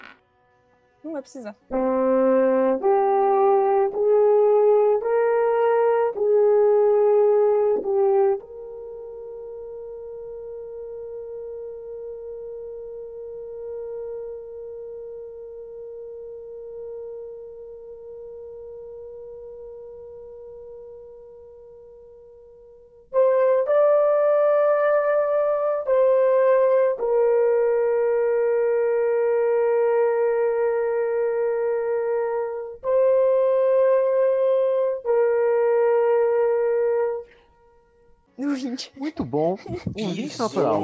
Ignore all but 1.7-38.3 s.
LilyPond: \new Staff \with { instrumentName = "horn" } { \time 4/4 \tempo 4 = 54 c'4 g'4 gis'4 ais'4 | gis'4. g'8 ais'2~ | ais'1~ | ais'1~ |
ais'2.~ ais'16 c''8 d''16~ | d''4.~ d''16 c''4 ais'4~ ais'16~ | ais'1 | c''2 ais'2 | }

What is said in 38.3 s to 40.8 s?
Do 20. Muito bom. Um 20 natural.